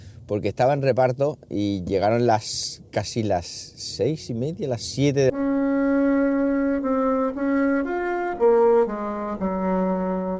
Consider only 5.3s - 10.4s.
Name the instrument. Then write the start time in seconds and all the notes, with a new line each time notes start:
bassoon
5.30 C#4
6.81 C4
7.35 C#4
7.84 F4
8.38 A#3
8.86 G#3
9.39 F#3